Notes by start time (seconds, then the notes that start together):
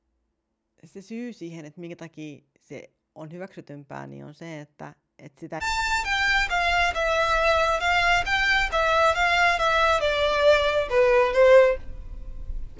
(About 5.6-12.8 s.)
5.60 A5
6.04 G5
6.49 F5
6.94 E5
7.80 F5
8.25 G5
8.72 E5
9.15 F5
9.58 E5
10.00 D5
10.89 B4
11.33 C5